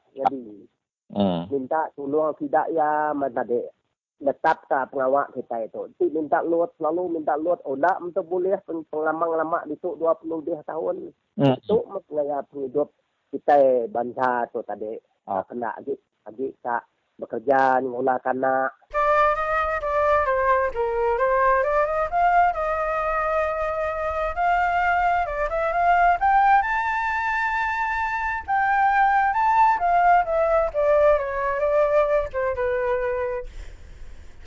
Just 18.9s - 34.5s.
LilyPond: \new Staff \with { instrumentName = "flute" } { \time 4/4 \tempo 4 = 132 d''4 dis''4 d''4 c''4 | ais'4 c''4 d''8 dis''8 f''4 | dis''1 | f''2 d''8 e''8 f''4 |
g''4 a''2.~ | a''4 g''2 a''4 | f''4 e''4 d''4 cis''4 | d''4. c''8 b'2 | }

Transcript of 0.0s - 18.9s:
jadi Hmm. minta tolong tidak ya mana de letap ke pengawak kita itu si minta lot selalu minta lot oh untuk boleh peng- penglamang lama itu 20 dia tahun Hmm. itu maknanya penghidup kita bangsa tu tadi Ah. kena agi agi tak bekerja ngolah kana